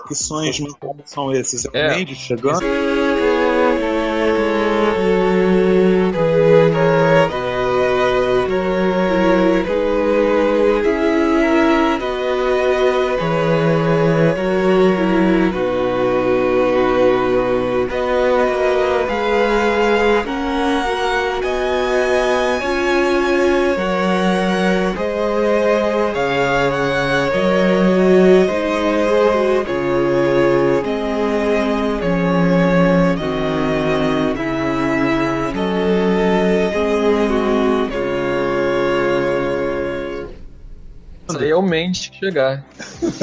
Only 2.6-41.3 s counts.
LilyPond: <<
  \new Staff \with { instrumentName = "violin" } { \time 4/4 \tempo 4 = 51 cis''2. b'8 cis''8 | dis''4 cis''4 b'4 e''4 | dis''4 cis''2 b'4~ | b'4 dis''4 f''4 fis''4 |
gis''2 fis''4 dis''4 | f''8 fis''8 dis''2 cis''4 | dis''4 cis''4 dis''4 e''4 | dis''2 cis''2 | }
  \new Staff \with { instrumentName = "violin" } { \time 4/4 gis'4 a'2 gis'8 ais'8 | b'4 ais'4 gis'4. ais'8 | b'2 ais'4 fis'4~ | fis'4 b'2 ais'4 |
dis''4 cis''2 c''4 | cis''2 c''4 gis'4~ | gis'2 fis'4 e'4 | a'4 gis'8 fis'8 f'2 | }
  \new Staff \with { instrumentName = "viola" } { \time 4/4 e'2 fis'4 gis'4 | fis'4. e'8 dis'4 e'4 | fis'4 gis'4 fis'8 e'8 dis'4~ | dis'4 fis'4 gis'4 cis'8 fis'8~ |
fis'4 f'4 ais'4 gis'4~ | gis'4 ais'8 fis'8 dis'8 gis'16 fis'16 f'4 | c'4 cis'4 c'4 cis'4~ | cis'4 c'4 gis2 | }
  \new Staff \with { instrumentName = "cello" } { \time 4/4 cis'8 b8 a8 gis8 fis4 e4 | b,4 fis4 gis4 cis'4 | b4 e4 fis4 b,4~ | b,4 b8 ais8 gis4 ais4 |
b4 cis'4 fis4 gis4 | cis4 fis4 gis4 cis4 | gis4 f4 dis4 cis4 | fis4 gis4 cis2 | }
>>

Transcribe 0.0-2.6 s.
Que sonhos são esses? É o é, Mendes chegando?